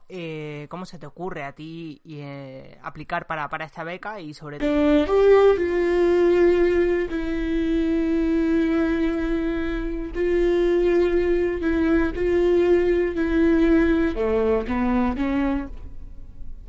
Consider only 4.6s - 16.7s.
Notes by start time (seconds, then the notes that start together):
4.60 D4
5.07 G4
5.57 F4
7.09 E4
10.14 F4
11.61 E4
12.15 F4
13.15 E4
14.15 A3
14.67 B3
15.16 C#4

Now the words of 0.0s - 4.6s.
Eh, ¿Cómo se te ocurre a ti eh, aplicar para, para, esta beca y sobre